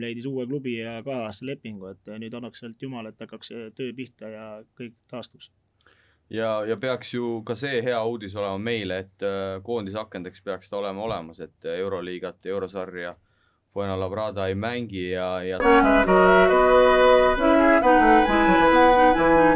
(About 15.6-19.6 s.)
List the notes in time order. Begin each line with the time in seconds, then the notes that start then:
15.60 A#3 C#4 C#5 F#5
15.81 G#3 B4 E5
16.03 F#3 F#4 A#4 D#5
16.26 E5
16.48 B3 B4 D#5
17.36 C#4 E4 E5
17.59 G#4
17.81 B3 D#4 B4 F#5
17.99 A3
18.24 G#3 E4 G#5
18.46 F#3
18.59 E3
18.70 B3 F#5
18.94 D#4
19.12 E3 E4 G#5
19.34 D#4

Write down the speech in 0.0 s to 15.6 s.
leidis uue klubi ja kaheaastase lepingu, et äh, nüüd annaks sealt jumal, et hakkaks töö pihta ja kõik taastuks. ja, ja peaks ju ka see hea uudis olema meile, et koondisakendeks peaks ta olema olemas, et Euroliigat, Eurosarja Fuenalabrada ei mängi ja, ja